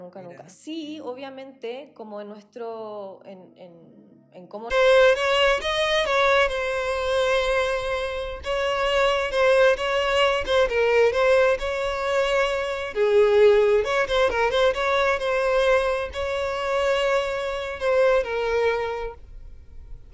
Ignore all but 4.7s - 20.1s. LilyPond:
\new Staff \with { instrumentName = "violin" } { \time 4/4 \tempo 4 = 133 c''4 cis''4 dis''4 cis''4 | c''1~ | c''16 cis''2 c''4 cis''8.~ | cis''8. c''8 ais'4 c''4 cis''8.~ |
cis''2~ cis''16 gis'4.~ gis'16~ | gis'16 cis''8 c''8 ais'8 c''8 cis''4 c''8.~ | c''4~ c''16 cis''2~ cis''8.~ | cis''4 c''4 ais'2 | }